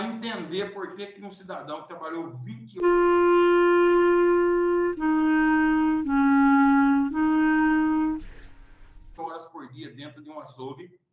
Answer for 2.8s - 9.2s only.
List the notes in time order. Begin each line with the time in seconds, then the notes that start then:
2.80 F4
4.97 D#4
6.03 C#4
7.10 D#4